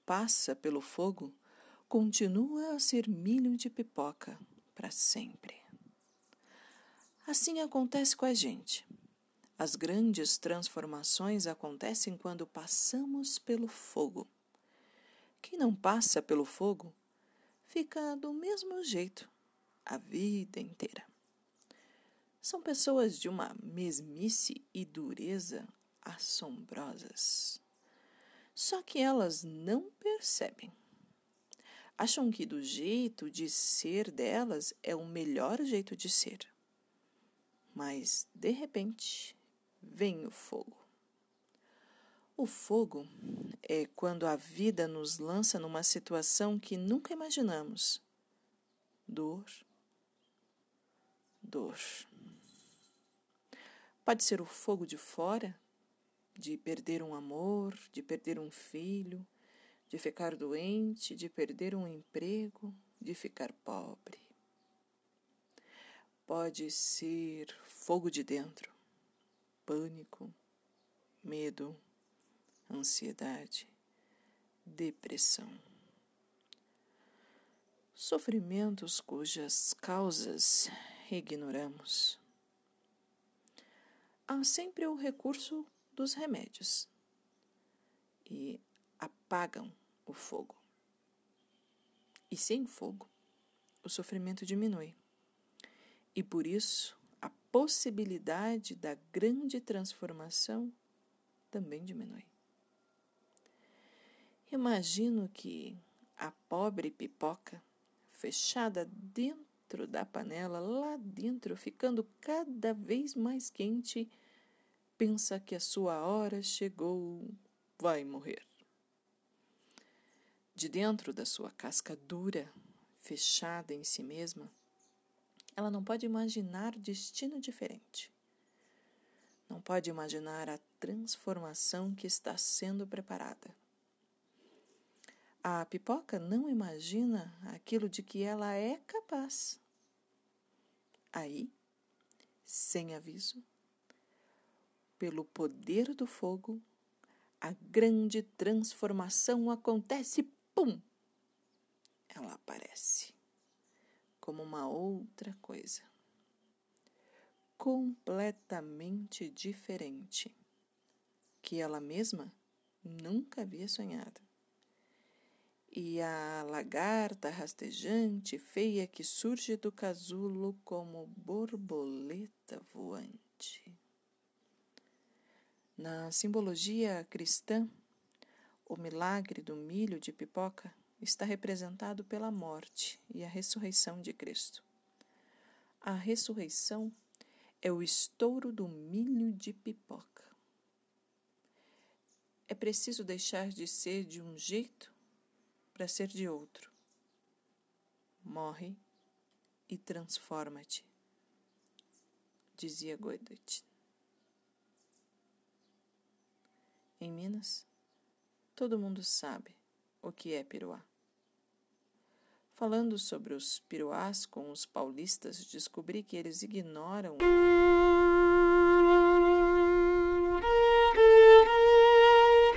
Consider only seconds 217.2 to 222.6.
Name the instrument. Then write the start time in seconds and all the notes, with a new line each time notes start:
violin
217.20 F4
220.41 A#4
220.95 A4
221.46 A#4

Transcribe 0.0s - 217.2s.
passa pelo fogo continua a ser milho de pipoca para sempre. Assim acontece com a gente. As grandes transformações acontecem quando passamos pelo fogo. Quem não passa pelo fogo fica do mesmo jeito a vida inteira. São pessoas de uma mesmice e dureza assombrosas. Só que elas não percebem. Acham que do jeito de ser delas é o melhor jeito de ser. Mas, de repente, vem o fogo. O fogo é quando a vida nos lança numa situação que nunca imaginamos. Dor, dor. Pode ser o fogo de fora, de perder um amor, de perder um filho, de ficar doente, de perder um emprego, de ficar pobre. Pode ser fogo de dentro, pânico, medo, ansiedade, depressão. Sofrimentos cujas causas ignoramos. Há sempre o recurso dos remédios e apagam o fogo. E sem fogo, o sofrimento diminui. E por isso, a possibilidade da grande transformação também diminui. Imagino que a pobre pipoca, fechada dentro da panela, lá dentro, ficando cada vez mais quente, pensa que a sua hora chegou, vai morrer. De dentro da sua casca dura, fechada em si mesma, ela não pode imaginar destino diferente. Não pode imaginar a transformação que está sendo preparada. A pipoca não imagina aquilo de que ela é capaz. Aí, sem aviso, pelo poder do fogo, a grande transformação acontece, pum! Ela aparece como uma outra coisa, completamente diferente, que ela mesma nunca havia sonhado. E a lagarta rastejante, feia, que surge do casulo como borboleta voante. Na simbologia cristã, o milagre do milho de pipoca está representado pela morte e a ressurreição de Cristo. A ressurreição é o estouro do milho de pipoca. É preciso deixar de ser de um jeito para ser de outro. Morre e transforma-te, dizia Goethe. Em Minas, todo mundo sabe o que é piruá. Falando sobre os piruás com os paulistas, descobri que eles ignoram